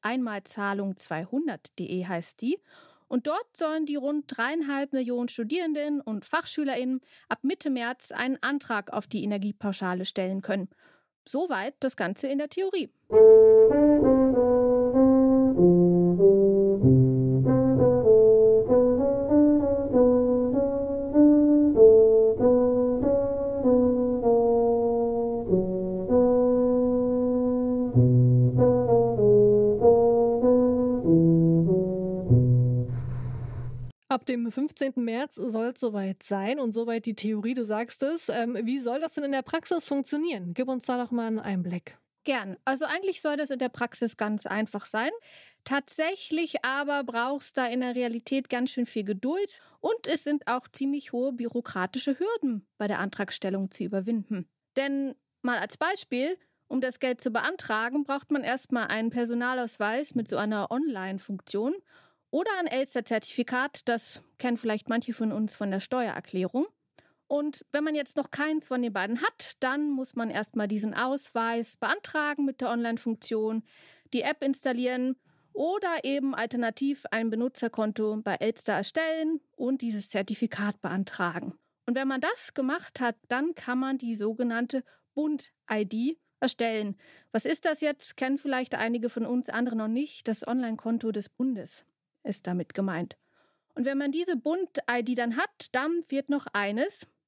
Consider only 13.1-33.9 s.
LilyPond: \new Staff \with { instrumentName = "tuba" } { \time 4/4 \tempo 4 = 97 a4 d'8 c'8 b4 c'4 | f4 g4 c4 c'8 b8 | a4 b8 cis'8 d'8 cis'8 b4 | cis'4 d'4 a4 b4 |
cis'4 b4 ais2 | fis4 b2. | b,4 b8 ais8 gis4 ais4 | b4 e4 fis4 b,4 | }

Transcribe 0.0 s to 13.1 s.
Einmalzahlung200.de heißt die. Und dort sollen die rund dreieinhalb Millionen Studierenden und FachschülerInnen ab Mitte März einen Antrag auf die Energiepauschale stellen können. Soweit das Ganze in der Theorie.